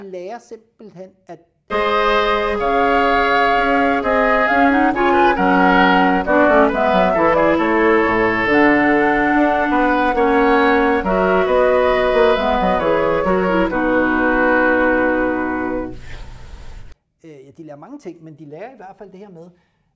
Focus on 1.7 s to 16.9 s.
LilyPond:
<<
  \new Staff \with { instrumentName = "flute" } { \time 4/4 \tempo 4 = 135 dis''2 f''2~ | f''4~ f''16 dis''4 f''8 fis''8 gis''8.~ | gis''16 fis''2 d''4 e''8.~ | e''8. d''8 cis''2 fis''8.~ |
fis''1~ | fis''4 e''4 dis''2 | e''8 dis''8 cis''2 b'4~ | b'1 | }
  \new Staff \with { instrumentName = "oboe" } { \time 4/4 c''2 cis''2~ | cis''4~ cis''16 gis'2 cis''8 b'16~ | b'16 ais'2 fis'4 b'8.~ | b'16 a'8 gis'8 a'2~ a'8.~ |
a'2 b'4 cis''4~ | cis''4 ais'4 b'2~ | b'2 ais'4 fis'4~ | fis'1 | }
  \new Staff \with { instrumentName = "clarinet" } { \time 4/4 gis'1~ | gis'2~ gis'16 cis'8 dis'8 f'8.~ | f'16 cis'2 d'8 cis'8 b8.~ | b16 e'2. d'8.~ |
d'2. cis'4~ | cis'4 fis'2. | b4 gis'4 fis'8 e'8 dis'4~ | dis'1 | }
  \new Staff \with { instrumentName = "bassoon" } { \time 4/4 gis2 cis2~ | cis16 cis'4 c'4 cis'4 cis8.~ | cis16 fis2 b8 a8 gis8 fis16~ | fis16 e4 a4 a,4 d8.~ |
d4~ d16 d'8. b4 ais4~ | ais4 fis4 b4. ais8 | gis8 fis8 e4 fis4 b,4~ | b,1 | }
>>